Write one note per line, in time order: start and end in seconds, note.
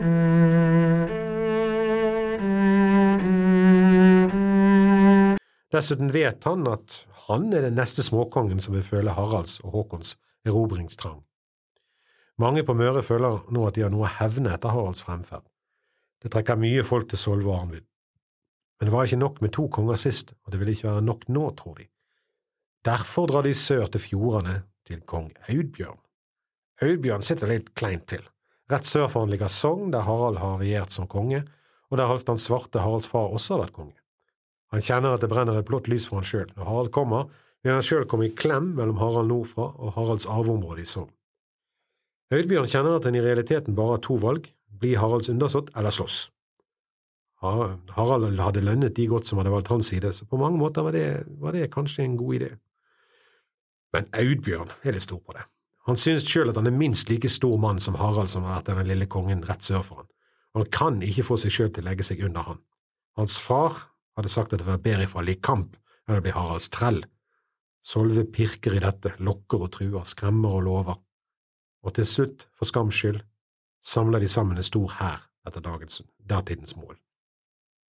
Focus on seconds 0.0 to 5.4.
0.00 1.07 E3
1.07 2.38 A3
2.38 3.19 G3
3.21 4.29 F#3
4.30 5.37 G3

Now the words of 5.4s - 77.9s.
Dessuten vet han at han er den neste småkongen som vil føle Haralds og Håkons erobringstrang. Mange på Møre føler nå at de har noe å hevne etter Haralds fremferd. Det trekker mye folk til Solve og Arnvid. Men det var ikke nok med to konger sist, og det vil ikke være nok nå, tror de. Derfor drar de sør til fjordene, til kong Audbjørn. Audbjørn sitter litt kleint til. Rett sør for han ligger Sogn, der Harald har regjert som konge, og der Halvdan Svarte, Haralds far, også har vært konge. Han kjenner at det brenner et blått lys for han sjøl. Når Harald kommer, vil han sjøl komme i klem mellom Harald nordfra og Haralds arveområde i Sogn. Høydbjørn kjenner at han i realiteten bare har to valg, bli Haralds undersått eller slåss. Harald hadde lønnet de godt som hadde valgt hans side, så på mange måter var det, var det kanskje en god idé. Men Audbjørn er litt stor på det. Han synes sjøl at han er minst like stor mann som Harald som har vært den lille kongen rett sør for han, han kan ikke få seg sjøl til å legge seg under han. Hans far hadde sagt at det var bedre i fall i kamp enn å bli Haralds trell. Solve pirker i dette, lokker og truer, skremmer og lover, og til slutt, for skams skyld, samler de sammen en stor hær etter dagens, datidens mål.